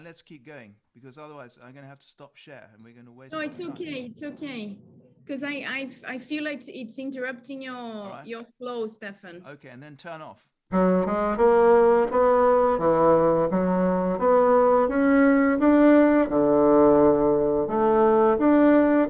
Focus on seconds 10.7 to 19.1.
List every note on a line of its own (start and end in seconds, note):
10.72 11.06 F#3
11.06 11.37 G#3
11.37 12.06 A#3
12.11 12.78 B3
12.78 13.48 E3
13.51 14.18 F#3
14.18 14.88 B3
14.88 15.58 C#4
15.59 16.29 D4
16.29 17.67 D3
17.67 18.37 A3
18.38 19.08 D4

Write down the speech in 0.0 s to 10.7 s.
Let's keep going because otherwise I'm going to have to stop share and we're going to waste. No, it's of time. okay, it's okay. Because I, I, I feel like it's interrupting your, right. your flow, Stephan. Okay, and then turn off